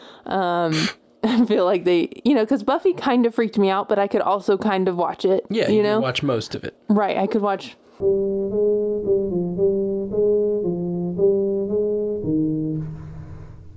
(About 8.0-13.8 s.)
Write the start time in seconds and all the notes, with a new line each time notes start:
8.00 G3
8.50 G#3
9.05 G3
9.30 F3
9.56 G3
10.11 G#3
10.63 F3
11.17 G3
11.68 G#3
12.23 D#3